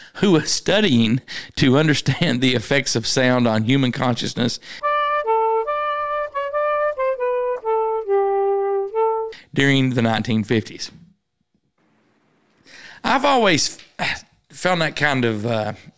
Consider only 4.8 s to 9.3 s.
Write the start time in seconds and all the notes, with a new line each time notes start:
4.81 D5
5.24 A4
5.65 D5
6.32 C#5
6.51 D5
6.96 C5
7.16 B4
7.62 A4
8.04 G4
8.90 A4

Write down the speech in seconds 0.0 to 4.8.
who was studying to understand the effects of sound on human consciousness